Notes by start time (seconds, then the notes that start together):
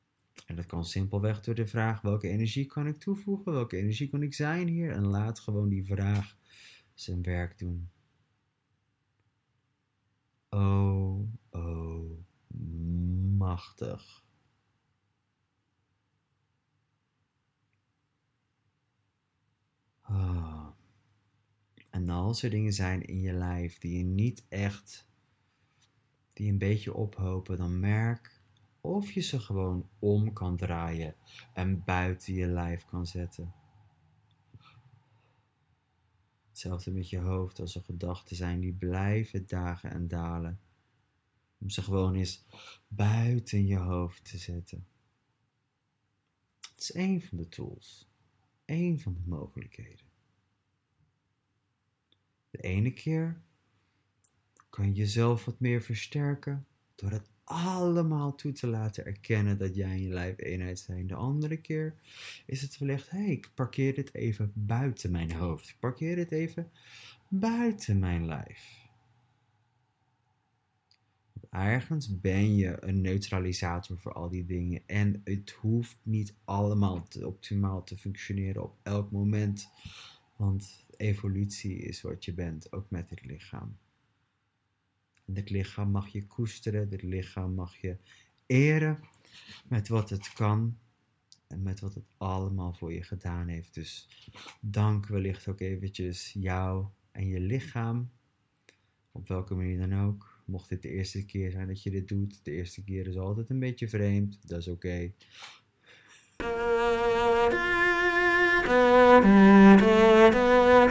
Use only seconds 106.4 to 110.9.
106.40 A#3
107.51 F4
108.66 B3
109.22 G3
109.80 A3
110.32 B3